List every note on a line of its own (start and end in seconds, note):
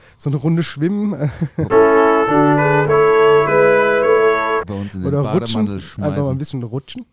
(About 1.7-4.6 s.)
1.70 2.27 A3
1.70 2.27 C#4
1.70 2.29 E4
1.70 2.57 A4
2.27 2.86 D3
2.27 2.86 D4
2.27 2.60 F#4
2.57 2.89 G#4
2.57 2.86 B4
2.86 3.44 A3
2.86 4.63 E4
2.86 3.46 A4
2.86 3.46 C#5
3.46 4.03 G#3
3.46 4.02 B4
3.46 4.20 B4
4.02 4.62 A3
4.02 4.61 C#5
4.20 4.63 A4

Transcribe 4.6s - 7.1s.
oder rutschen. Einfach mal ein bisschen rutschen.